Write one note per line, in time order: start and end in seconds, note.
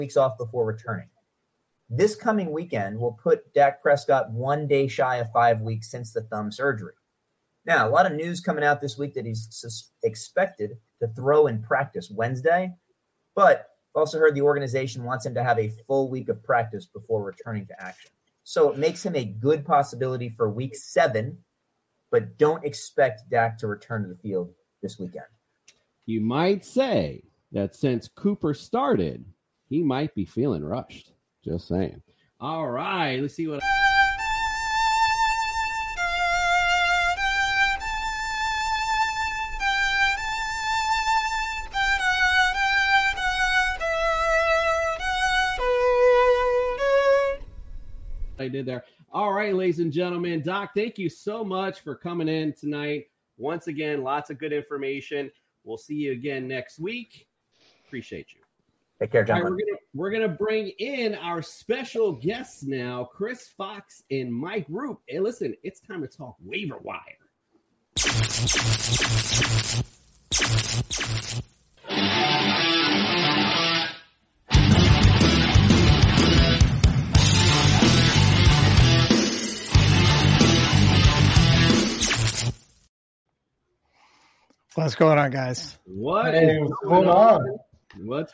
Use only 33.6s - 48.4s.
33.60 34.18 G5
34.18 35.96 A5
35.96 37.16 F5
37.16 37.76 G5
37.80 39.59 A5
39.59 40.16 G5
40.16 41.66 A5
41.73 41.98 G5
41.98 42.53 F#5
42.53 43.13 G5
43.16 43.76 F#5
43.79 44.98 E5
44.98 45.58 F#5
45.58 46.77 B4
46.77 47.37 C#5